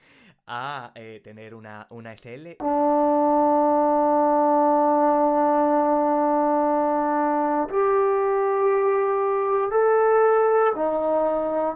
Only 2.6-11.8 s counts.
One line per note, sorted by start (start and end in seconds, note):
2.60 7.68 D4
7.69 9.70 G4
9.70 10.72 A4
10.75 11.75 D#4